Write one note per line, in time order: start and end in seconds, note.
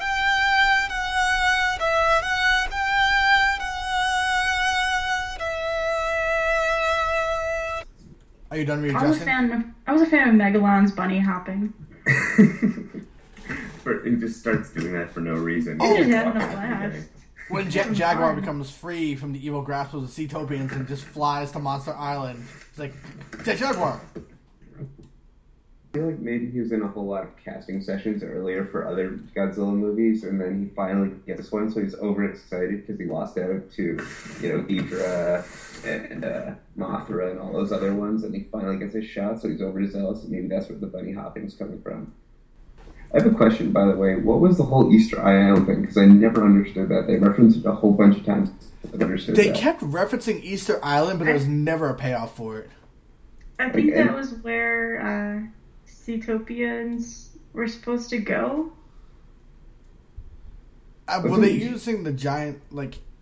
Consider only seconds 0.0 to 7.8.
0.00 0.89 G5
0.89 1.78 F#5
1.79 2.22 E5
2.22 2.67 F#5
2.71 3.59 G5
3.59 5.38 F#5
5.39 7.84 E5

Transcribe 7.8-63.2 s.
Are you done I was a fan of I was a fan of Megalon's bunny hopping. For, he just starts doing that for no reason. Oh, He just He's having a walking every day. blast. When Jet Jaguar becomes free from the evil grasp of the Seatopians and just flies to Monster Island, it's like Jet Jaguar. Feel like maybe he was in a whole lot of casting sessions earlier for other Godzilla movies, and then he finally gets this one, so he's overexcited because he lost out to, you know, Ghidra and uh, Mothra and all those other ones, and he finally gets his shot, so he's overzealous, and maybe that's where the bunny hopping's coming from. I have a question, by the way. What was the whole Easter Island thing? Because I never understood that. They referenced it a whole bunch of times. I understood They that. kept referencing Easter Island, but there was never a payoff for it. I think Okay. that was where uh, Seatopians were supposed to go. Uh, were they using the giant like